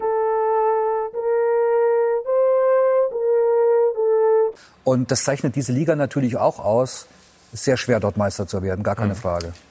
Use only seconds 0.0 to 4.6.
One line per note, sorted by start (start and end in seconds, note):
0.00 1.13 A4
1.13 2.25 A#4
2.25 3.10 C5
3.11 3.94 A#4
3.94 4.51 A4